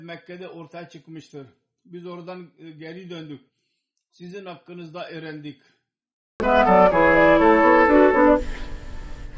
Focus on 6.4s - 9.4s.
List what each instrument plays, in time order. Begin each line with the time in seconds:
6.40 bassoon G#3, clarinet B3, oboe B4, flute E5
6.64 bassoon F#3, oboe A4, flute D5
6.91 bassoon E3, clarinet E4, oboe G#4, flute C#5
7.15 flute D5
7.38 bassoon A3, oboe A4, flute C#5
7.62 bassoon B3
7.87 bassoon D4, clarinet F#4, flute B4
8.11 bassoon B3, clarinet D4, flute C#5
8.25 flute D5